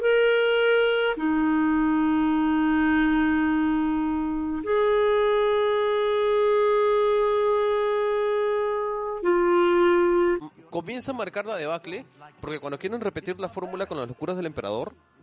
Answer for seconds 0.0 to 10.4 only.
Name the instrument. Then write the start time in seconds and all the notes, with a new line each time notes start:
clarinet
0.00 A#4
1.16 D#4
4.63 G#4
9.22 F4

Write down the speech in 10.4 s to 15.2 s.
comienza a marcar la debacle, porque cuando quieren repetir la fórmula con las locuras del emperador,